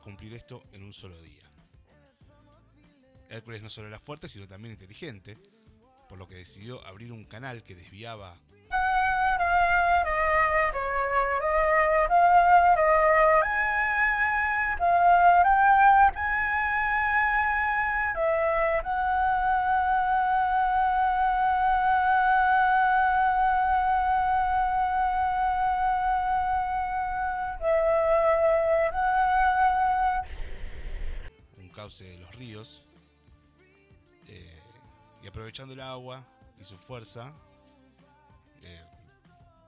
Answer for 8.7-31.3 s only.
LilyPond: \new Staff \with { instrumentName = "flute" } { \time 4/4 \tempo 4 = 89 fis''4 f''4 dis''4 cis''4 | dis''4 f''4 dis''4 gis''4~ | gis''4 f''4 g''4 gis''4~ | gis''2 e''4 fis''4~ |
fis''1~ | fis''1~ | fis''1 | e''2 fis''2 | }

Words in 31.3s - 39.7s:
un cauce de los ríos, eh, y aprovechando el agua y su fuerza, eh,